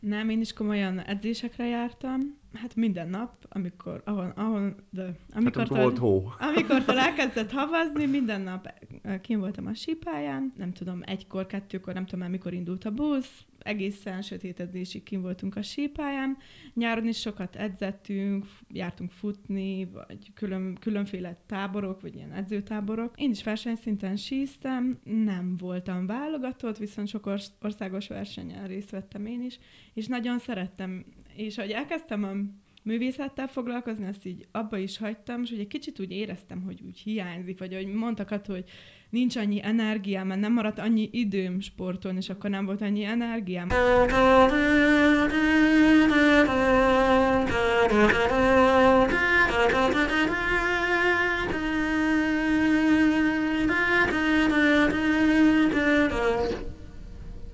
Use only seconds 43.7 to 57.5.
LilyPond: \new Staff \with { instrumentName = "cello" } { \time 4/4 \tempo 4 = 150 b4 c'4 d'2 | dis'2 d'4 c'4~ | c'4. ais4 gis8 ais8 c'8~ | c'4. f'4 ais8 c'8 d'8 |
dis'8 f'2. dis'8~ | dis'1~ | dis'4 f'4 dis'4 d'4 | dis'2 d'4 ais4 | }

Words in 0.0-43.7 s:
Nem, én is komolyan edzésekre jártam. Hát minden nap, amikor, ahol, ahol de amikor, hát, volt hó. amikor elkezdett havazni, minden nap kim voltam a sípáján, nem tudom, egykor, kettőkor, nem tudom már mikor indult a busz, egészen sötétedésig kim voltunk a sípáján. Nyáron is sokat edzettünk, jártunk futni, vagy külön, különféle táborok, vagy ilyen edzőtáborok. Én is versenyszinten síztem, nem voltam válogatott, viszont sok országos versenyen részt vettem én is, és nagyon szerettem. És ahogy elkezdtem a művészettel foglalkozni, azt így abba is hagytam, és ugye egy kicsit úgy éreztem, hogy úgy hiányzik, vagy hogy mondtak hogy nincs annyi energiám, mert nem maradt annyi időm sportolni, és akkor nem volt annyi energiám,